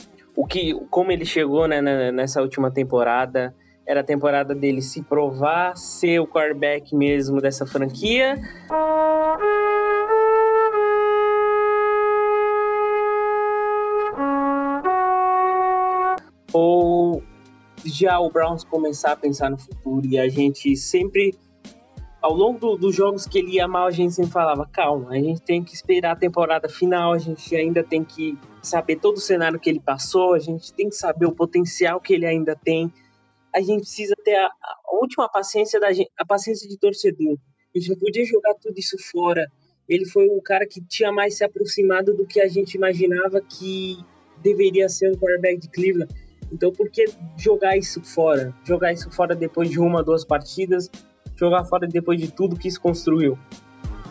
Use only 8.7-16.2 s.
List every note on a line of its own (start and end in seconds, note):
8.70 9.38 D#4
9.39 10.07 G#4
10.07 10.72 A4
10.72 14.13 G#4
14.15 14.83 C#4
14.83 16.18 F#4